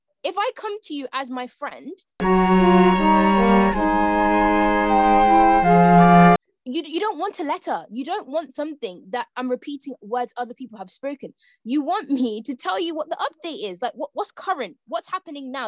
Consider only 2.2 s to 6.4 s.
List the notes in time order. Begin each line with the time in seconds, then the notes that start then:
2.20 F#3 F#4 C#5 A#5
2.57 F4
2.96 G3 D#4
3.33 A#3
3.72 G#3 D#4 C5 G#5
4.89 G5
5.24 E4
5.62 F3 G#4 F5
5.98 D5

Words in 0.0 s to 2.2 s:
If I come to you as my friend,